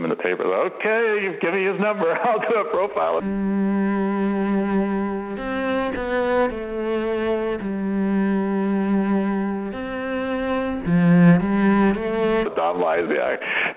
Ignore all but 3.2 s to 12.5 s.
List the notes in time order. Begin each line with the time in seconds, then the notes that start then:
3.20 G3
5.37 C4
5.95 B3
6.50 A3
7.60 G3
9.72 C4
10.86 F3
11.40 G3
11.95 A3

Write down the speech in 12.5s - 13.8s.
of Tom Lysiak